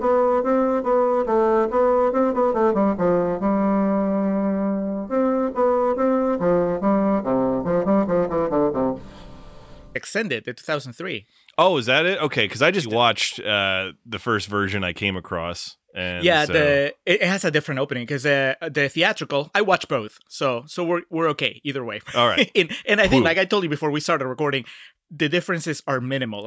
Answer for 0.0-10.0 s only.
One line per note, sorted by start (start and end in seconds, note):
0.00 0.43 B3
0.43 0.83 C4
0.83 1.25 B3
1.26 1.68 A3
1.70 2.12 B3
2.12 2.33 C4
2.34 2.53 B3
2.53 2.74 A3
2.74 2.95 G3
2.97 3.39 F3
3.39 5.08 G3
5.08 5.51 C4
5.54 5.96 B3
5.96 6.38 C4
6.39 6.80 F3
6.80 7.23 G3
7.23 7.64 C3
7.64 7.85 F3
7.85 8.06 G3
8.07 8.28 F3
8.29 8.50 E3
8.50 8.71 D3
8.73 8.94 C3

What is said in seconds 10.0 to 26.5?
extended, the 2003? Oh, is that it? Okay, because I just watched uh, the first version I came across, and yeah, so- the it has a different opening because uh, the theatrical. I watched both, so so we're we're okay either way. all right. and, and I think, Cool. like I told you before we started recording, the differences are minimal.